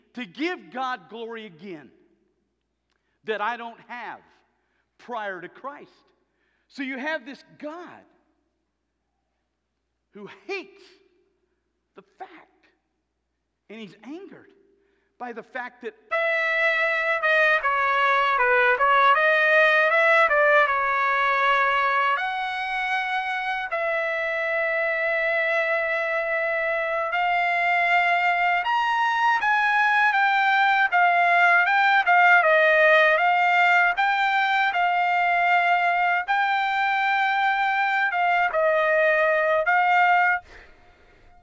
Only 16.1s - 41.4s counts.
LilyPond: \new Staff \with { instrumentName = "trumpet" } { \time 4/4 \tempo 4 = 79 e''4. dis''8 cis''4 b'8 cis''8 | dis''4 e''8 d''8 cis''2 | fis''2 e''2~ | e''2~ e''8 f''4.~ |
f''8 ais''4 gis''4 g''4 f''8~ | f''8 g''8 f''8 dis''4 f''4 g''8~ | g''8 f''2 g''4.~ | g''4 f''8 dis''4. f''4 | }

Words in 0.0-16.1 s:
to give God glory again that I don't have prior to Christ. So you have this God who hates the fact, and he's angered by the fact that